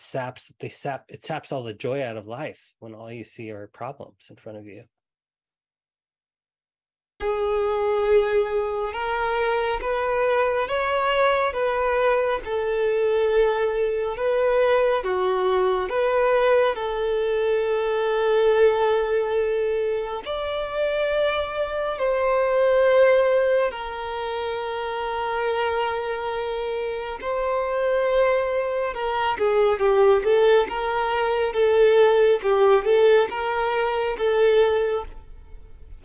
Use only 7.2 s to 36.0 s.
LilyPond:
\new Staff \with { instrumentName = "violin" } { \time 4/4 \tempo 4 = 69 gis'2 ais'4 b'4 | cis''4 b'4 a'2 | b'4 fis'4 b'4 a'4~ | a'2. d''4~ |
d''4 c''2 ais'4~ | ais'2. c''4~ | c''4 ais'8 gis'8 g'8 a'8 ais'4 | a'4 g'8 a'8 ais'4 a'4 | }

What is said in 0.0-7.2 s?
saps they sap it saps all the joy out of life when all you see are problems in front of you